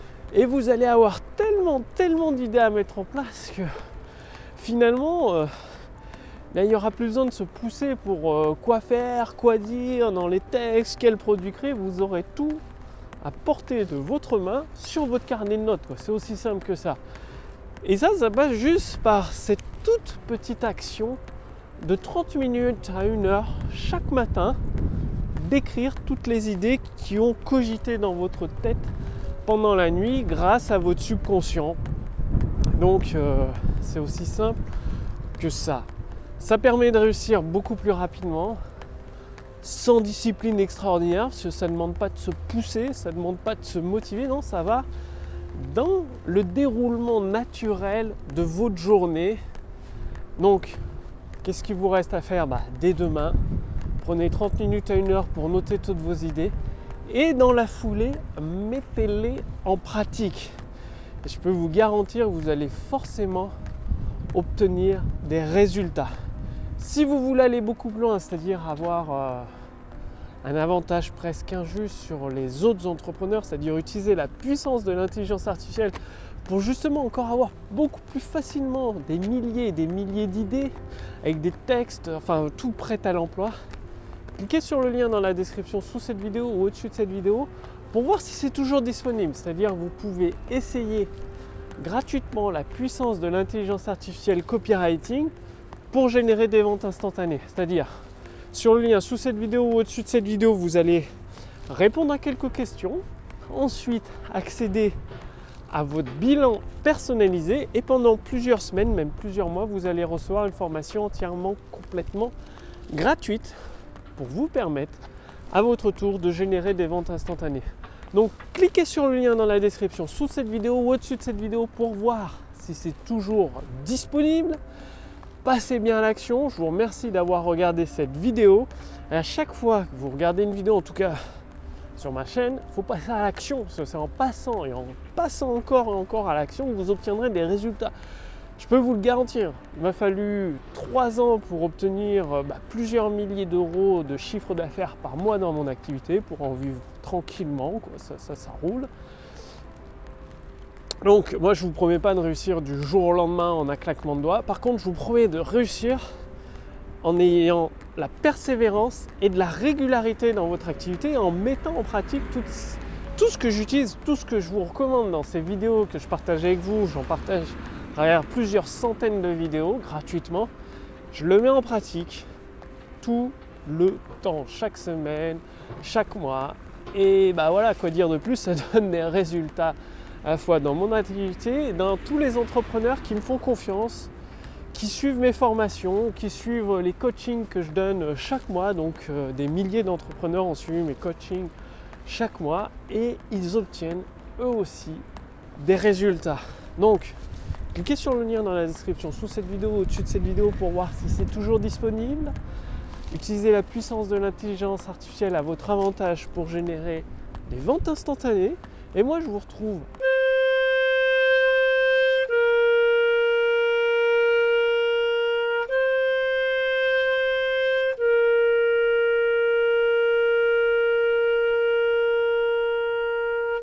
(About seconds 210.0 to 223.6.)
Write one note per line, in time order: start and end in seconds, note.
210.00 212.26 C5
212.28 215.68 A#4
215.68 217.95 C5
217.97 223.62 A#4